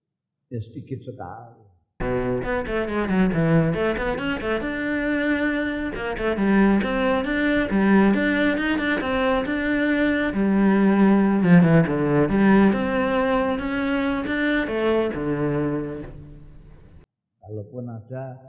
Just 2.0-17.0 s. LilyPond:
\new Staff \with { instrumentName = "cello" } { \time 4/4 \tempo 4 = 137 b,4 b8 a8 gis8 fis8 e4 | a8 b8 cis'8 a8 d'2~ | d'4 ais8 a8 g4 c'4 | d'4 g4 d'4 dis'8 d'8 |
c'4 d'2 g4~ | g4. f8 e8 d4 g8~ | g8 c'2 cis'4. | d'4 a4 d2 | }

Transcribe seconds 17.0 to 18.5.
Kalaupun ada